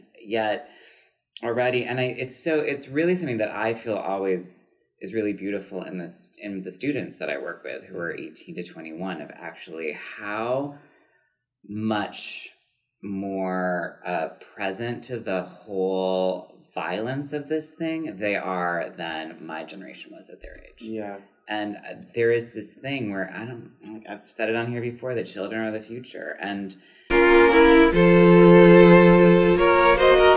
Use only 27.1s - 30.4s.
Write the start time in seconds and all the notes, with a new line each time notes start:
27.10 A#3 C#4 F4 A#4
27.52 E4
27.91 F3 F4 A4 C5
29.55 A#3 A#4 C#5
29.96 F#4 C5 D#5
30.18 A#4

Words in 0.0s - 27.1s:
yet, already and i it's so it's really something that i feel always is really beautiful in this in the students that i work with who are 18 to 21 of actually how much more uh, present to the whole violence of this thing they are than my generation was at their age Yeah. and uh, there is this thing where I don't, like, I've said it on here before, the children are the future. And